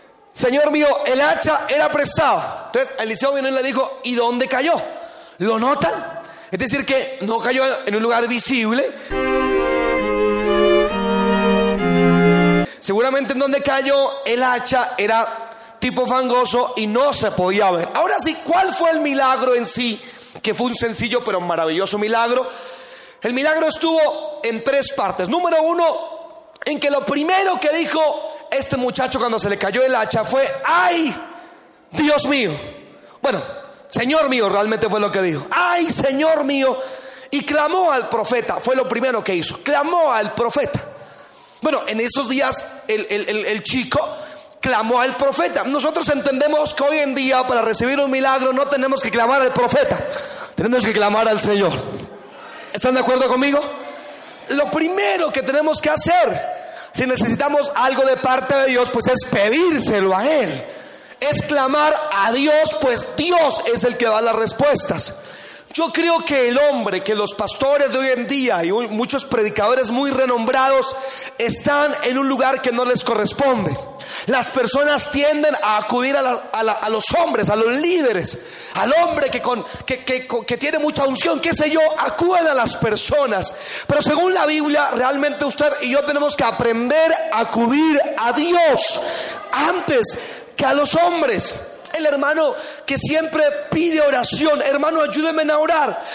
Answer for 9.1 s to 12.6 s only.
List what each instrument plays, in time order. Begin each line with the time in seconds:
9.10 cello C4, viola D#4, violin G4 C5
9.53 cello A#3
9.99 cello G#3, violin G#4
10.43 viola F4, violin D5
10.87 cello G3, viola A#3, violin A#4 D#5
11.77 cello F3, viola C4, violin G#4 F5
12.25 viola D4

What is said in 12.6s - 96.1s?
Seguramente en donde cayó el hacha era tipo fangoso y no se podía ver. Ahora sí, ¿cuál fue el milagro en sí? Que fue un sencillo pero maravilloso milagro. El milagro estuvo en tres partes. Número uno, en que lo primero que dijo este muchacho cuando se le cayó el hacha fue, ¡ay! Dios mío. Bueno, Señor mío, realmente fue lo que dijo. Ay, Señor mío. Y clamó al profeta, fue lo primero que hizo, clamó al profeta. Bueno, en esos días el, chico clamó al profeta. Nosotros entendemos que hoy en día para recibir un milagro no tenemos que clamar al profeta, tenemos que clamar al Señor. ¿Están de acuerdo conmigo? Lo primero que tenemos que hacer, si necesitamos algo de parte de Dios, pues es pedírselo a Él es clamar a Dios, pues Dios es el que da las respuestas. Yo creo que el hombre, que los pastores de hoy en día y muchos predicadores muy renombrados están en un lugar que no les corresponde. Las personas tienden a acudir a, los hombres, a los líderes, al hombre que, con, que, tiene mucha unción, qué sé yo, acuden a las personas. Pero según la Biblia, realmente usted y yo tenemos que aprender a acudir a Dios antes que a los hombres el hermano que siempre pide oración, hermano, ayúdeme a orar.